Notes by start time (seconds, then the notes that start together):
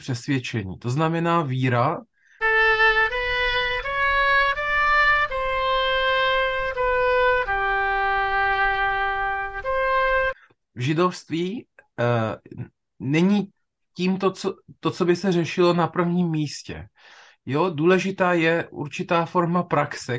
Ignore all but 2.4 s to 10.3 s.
2.40 A4
3.10 B4
3.83 C#5
4.55 D5
5.29 C5
6.75 B4
7.46 G4
9.64 C5